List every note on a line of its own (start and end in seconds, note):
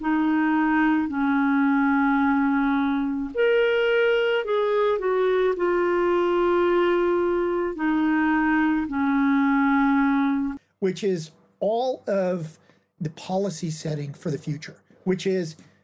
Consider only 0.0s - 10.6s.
0.00 1.08 D#4
1.08 3.30 C#4
3.34 4.44 A#4
4.44 4.98 G#4
4.98 5.54 F#4
5.56 7.75 F4
7.75 8.86 D#4
8.87 10.54 C#4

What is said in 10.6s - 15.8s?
which is all of the policy setting for the future, which is